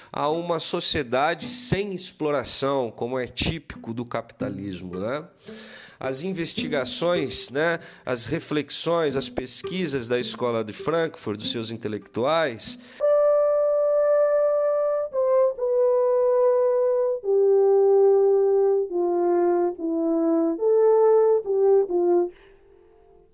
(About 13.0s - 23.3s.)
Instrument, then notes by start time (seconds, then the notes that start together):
horn
13.00 D5
15.12 C5
15.57 B4
17.23 G4
18.89 F4
19.78 E4
20.58 A4
21.45 G4
21.88 F4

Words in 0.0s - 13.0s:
a uma sociedade sem exploração, como é típico do capitalismo, né? as investigações, né, as reflexões, as pesquisas da escola de Frankfurt, dos seus intelectuais,